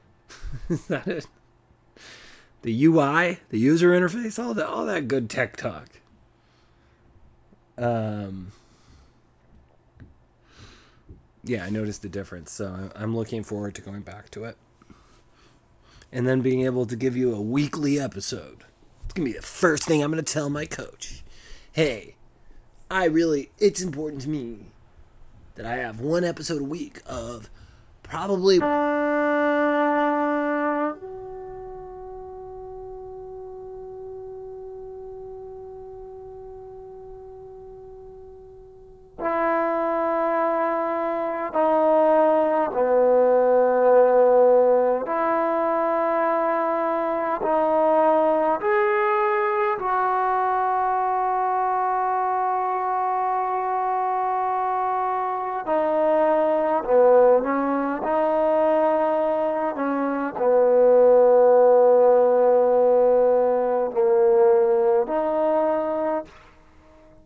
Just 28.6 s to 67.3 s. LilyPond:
\new Staff \with { instrumentName = "trombone" } { \time 4/4 \tempo 4 = 51 d'2 fis'2~ | fis'1~ | fis'4 e'2 dis'4 | b2 e'2 |
dis'4 gis'4 fis'2~ | fis'2. dis'4 | b8 cis'8 dis'4. cis'8 b4~ | b2 ais4 dis'4 | }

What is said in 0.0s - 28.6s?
Is that it? The UI, the user interface, all that all that good tech talk. Um yeah, I noticed the difference. So I'm looking forward to going back to it. And then being able to give you a weekly episode. It's going to be the first thing I'm going to tell my coach. Hey, I really, it's important to me that I have one episode a week of probably